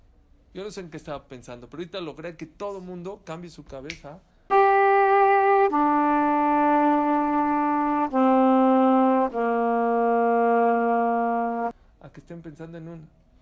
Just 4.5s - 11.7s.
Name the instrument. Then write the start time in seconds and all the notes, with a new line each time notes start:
saxophone
4.50 G4
5.69 D4
8.09 C4
9.31 A#3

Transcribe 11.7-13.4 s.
a que estén pensando en un...